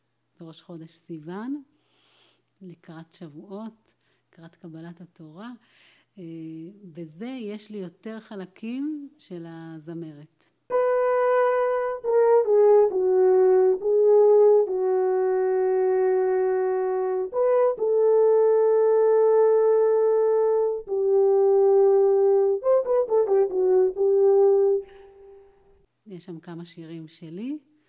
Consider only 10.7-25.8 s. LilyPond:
\new Staff \with { instrumentName = "horn" } { \time 4/4 \tempo 4 = 136 b'2. ais'4 | gis'4 fis'2 gis'4~ | gis'4 fis'2.~ | fis'2. b'4 |
a'1~ | a'2. g'4~ | g'2. c''8 b'8 | a'8 g'8 fis'4 g'2 | }